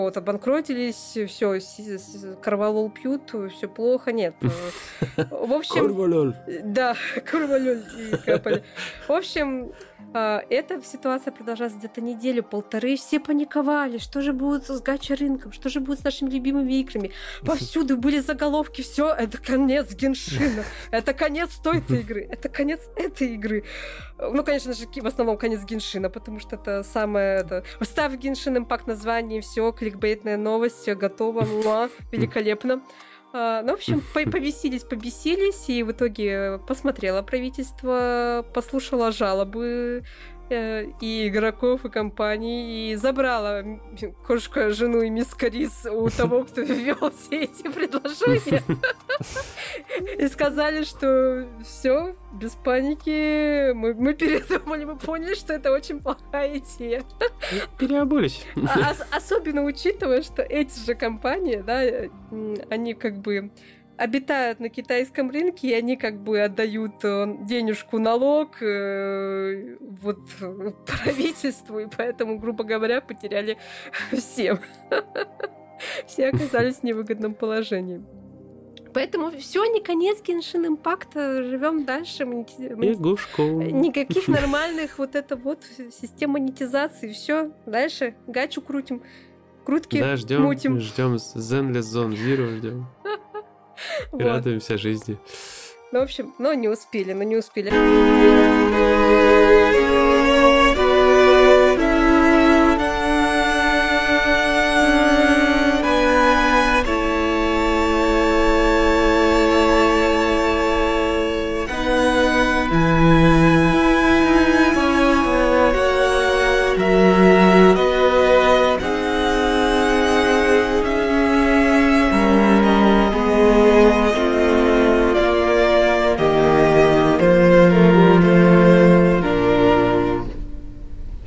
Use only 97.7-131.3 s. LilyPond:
<<
  \new Staff \with { instrumentName = "violin" } { \time 4/4 \tempo 4 = 59 gis'4 b'4 cis''4 d''4 | e''4 fis''2. | gis''4 a''2.~ | a''4.~ a''16 fis''4 gis''4~ gis''16~ |
gis''4.~ gis''16 fis''4 e''4 dis''16~ | dis''8. fis''2 e''4~ e''16~ | e''8 dis''2~ dis''8 d''4 | dis''4 c''8 ais'8 c''4 ais'4 | }
  \new Staff \with { instrumentName = "violin" } { \time 4/4 dis'4 gis'4. cis''8 b'4 | a'1 | b'4 cis''2.~ | cis''4.~ cis''16 b'2~ b'16~ |
b'8. cis''2 ais'4 b'16~ | b'8. gis'2.~ gis'16 | ais'4 gis'4 f'2 | g'4 f'2. | }
  \new Staff \with { instrumentName = "viola" } { \time 4/4 b4 dis'4 cis'4 fis'4 | e'4 d'2.~ | d'4 e'2.~ | e'4.~ e'16 dis'4 e'4~ e'16~ |
e'4.~ e'16 fis'2~ fis'16~ | fis'8. dis'2~ dis'16 cis'4~ | cis'4 b4 c'4 ais4~ | ais4. a16 g16 a4 d'4 | }
  \new Staff \with { instrumentName = "cello" } { \time 4/4 gis2 ais4 b4 | cis'4 d'2 cis'4 | b4 a2.~ | a4.~ a16 b4 e4 e'16~ |
e'16 dis'8 cis'8 b8 ais4 fis4 b16~ | b8. c'2 cis'4~ cis'16 | g4 gis4 a4 ais4 | dis4 f2 ais,4 | }
>>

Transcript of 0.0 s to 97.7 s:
вот обанкротились, все, корвалол пьют, все плохо, нет. В общем... Корвалол. Да, корвалол. В общем, эта ситуация продолжалась где-то неделю-полторы. Все паниковали, что же будет с гача рынком, что же будет с нашими любимыми играми. Повсюду были заголовки, все, это конец Геншина, это конец той-то игры, это конец этой игры. Ну, конечно же, в основном конец Геншина, потому что это самое... Это... Ставь Геншин Импакт название, все, кликбейтная новость, готово, муа, великолепно. А, ну, в общем, повесились, побесились, и в итоге посмотрело правительство, послушало жалобы э, и игроков, и компаний, и забрала кошка жену и мисс Карис у того, кто ввел все эти предложения. И сказали, что все, без паники, мы, мы передумали, мы поняли, что это очень плохая идея. Переобулись. А, особенно учитывая, что эти же компании, да, они как бы обитают на китайском рынке, и они как бы отдают э, денежку налог э, вот правительству, и поэтому, грубо говоря, потеряли всем. Все оказались в невыгодном положении. Поэтому все, не конец Геншин Импакта, живем дальше. Игушку. Никаких нормальных вот это вот систем монетизации. Все, дальше гачу крутим. Крутки да, ждем, мутим. Ждем Zenless Zone Zero, ждем. Вот. Радуемся жизни. Ну, в общем, но не успели, но не успели.